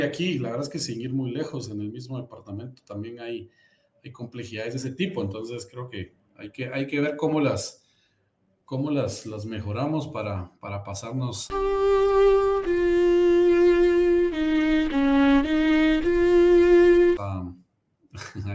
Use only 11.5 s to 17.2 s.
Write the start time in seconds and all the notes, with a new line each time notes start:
11.50 G4
12.65 F4
14.32 D#4
14.91 C#4
15.44 D#4
16.03 F4